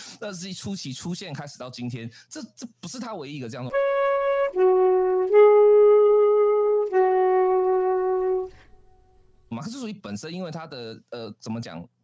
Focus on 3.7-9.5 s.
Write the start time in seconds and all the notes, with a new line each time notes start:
3.70 C#5
4.53 F#4
5.29 G#4
6.88 F#4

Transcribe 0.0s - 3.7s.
二十世纪初期出现开始到今天，这这不是他唯一一个这样的。